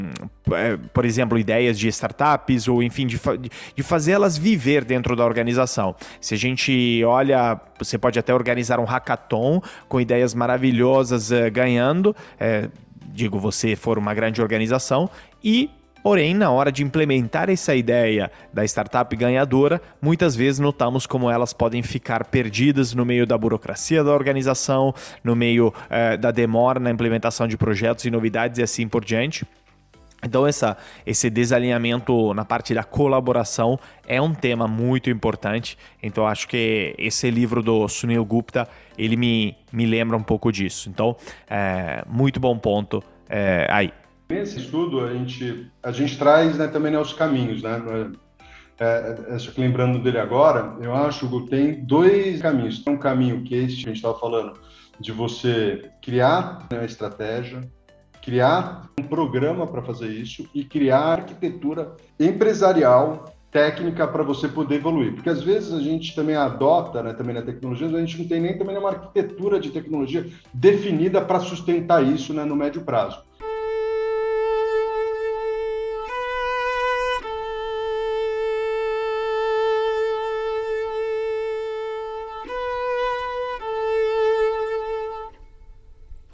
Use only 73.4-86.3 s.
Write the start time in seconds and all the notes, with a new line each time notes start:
73.40 A4
76.08 B4
77.22 A4
82.48 B4
83.59 A4